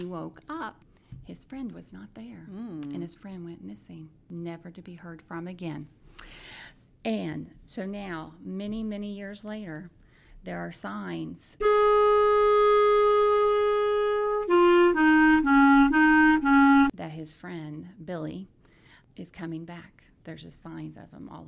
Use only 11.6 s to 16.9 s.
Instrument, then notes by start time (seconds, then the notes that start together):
clarinet
11.60 G#4
14.48 F4
14.94 D#4
15.42 C#4
15.90 D#4
16.41 C#4